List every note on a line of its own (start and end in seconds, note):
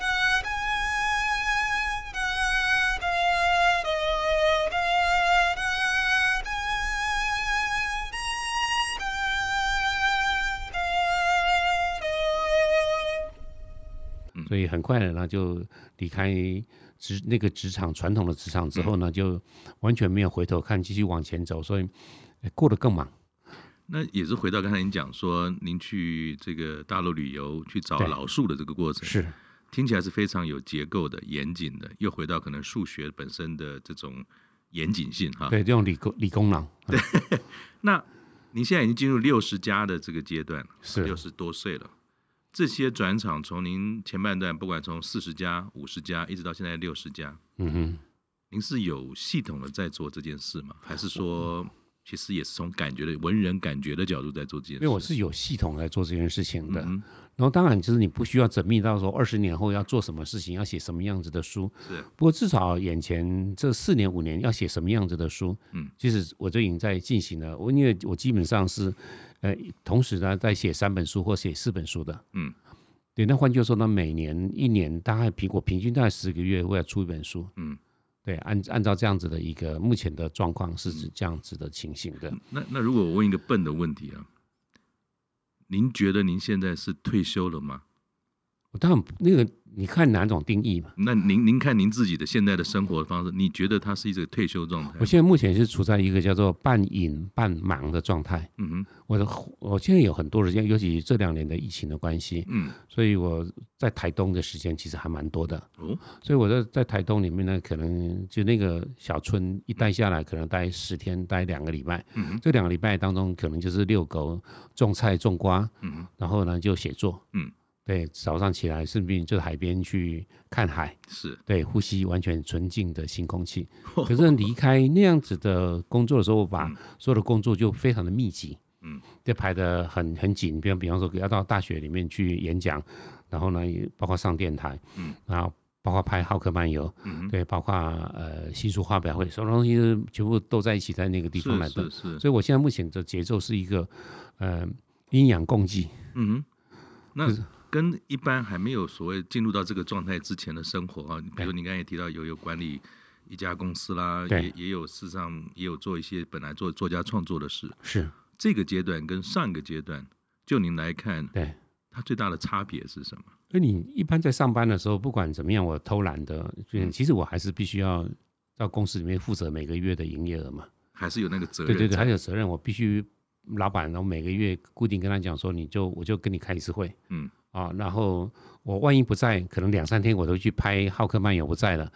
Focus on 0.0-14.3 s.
0.00 0.43 F#5
0.44 2.13 G#5
2.13 2.98 F#5
3.01 3.84 F5
3.84 4.69 D#5
4.71 5.56 F5
5.56 6.42 F#5
6.44 8.12 G#5
8.12 8.98 A#5
8.99 10.70 G5
10.73 12.01 F5
12.01 13.29 D#5